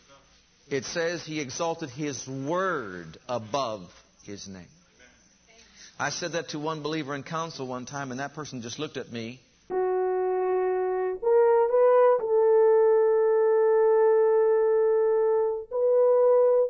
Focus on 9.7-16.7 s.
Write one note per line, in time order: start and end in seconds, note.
9.70 11.19 F#4
11.22 11.69 A#4
11.69 12.19 B4
12.19 15.69 A4
15.71 16.70 B4